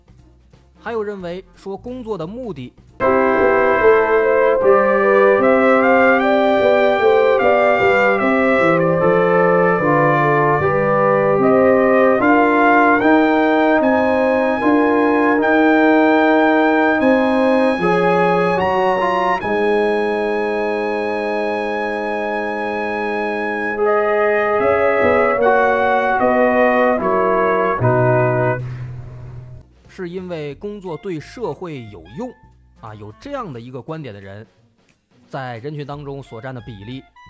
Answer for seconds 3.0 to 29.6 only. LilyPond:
<<
  \new Staff \with { instrumentName = "trumpet" } { \time 4/4 \tempo 4 = 75 c''2 d''4 e''8 f''8 | g''4. f''4 e''8. d''8.~ | d''2~ d''8 dis''4 f''8~ | f''8 g''4 gis''2 g''8~ |
g''4. gis''2 ais''8~ | ais''8 gis''2.~ gis''8~ | gis''2 dis''4 e''4 | fis''4 dis''4 cis''4 b'4 | }
  \new Staff \with { instrumentName = "horn" } { \time 4/4 g'4 a'8 c''4 b'8 c''4 | d''4 c''8 d''8 b'8 c''4.~ | c''8 b'8 a'8 b'4 c''4 ais'8~ | ais'4. c''4 ais'4.~ |
ais'4. c''4 cis''4.~ | cis''8 c''2.~ c''8~ | c''2. cis''4~ | cis''4 b'4 ais'4 fis'4 | }
  \new Staff \with { instrumentName = "trombone" } { \time 4/4 e'2 g'2~ | g'2.~ g'8 a'8~ | a'8 f'4 g'2 f'8~ | f'8 dis'2 f'4 dis'8~ |
dis'2~ dis'8 gis'4 fis'8 | f'8 dis'2.~ dis'8~ | dis'2 gis'2 | fis'2 e'4 dis'4 | }
  \new Staff \with { instrumentName = "tuba" } { \time 4/4 c'8 b8 a4 g4 c'4~ | c'8 b8 a8 b8 g8 c'8 e8 f8~ | f8 d4 g4 c'4 d'8~ | d'8 dis'4 c'4 d'4 dis'8~ |
dis'4. c'4 f4 fis8~ | fis8 gis2.~ gis8~ | gis2. cis'8 b8 | ais4 b4 fis4 b,4 | }
>>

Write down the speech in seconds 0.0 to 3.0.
还有认为说工作的目的，